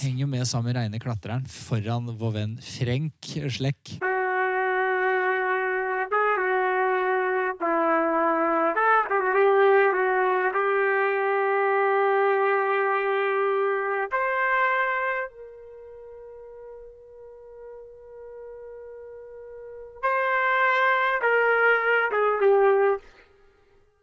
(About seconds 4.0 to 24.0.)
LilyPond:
\new Staff \with { instrumentName = "trumpet" } { \time 4/4 \tempo 4 = 101 fis'2.~ fis'8 gis'8 | fis'2 e'2 | a'8 g'16 fis'16 g'4 fis'4 g'4~ | g'1~ |
g'4 c''2 ais'4~ | ais'1~ | ais'2. c''4~ | c''4 ais'4. gis'8 g'4 | }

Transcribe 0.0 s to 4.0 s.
Henger jo med sammen med reine klatreren foran vår venn Frenk Slekk.